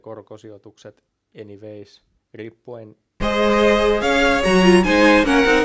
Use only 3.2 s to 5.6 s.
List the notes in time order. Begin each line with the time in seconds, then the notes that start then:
3.20 G#3 G#4 C5 D#5
4.01 C#4 C#5 F5
4.43 F#3 F#4 A#5
4.62 F4
4.83 G#3 D#4 C5 G#5
5.23 A#3 C#4 A#4 F#5
5.45 C4 D#4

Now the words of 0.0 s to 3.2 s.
korkosijoitukset anyways, riippuen,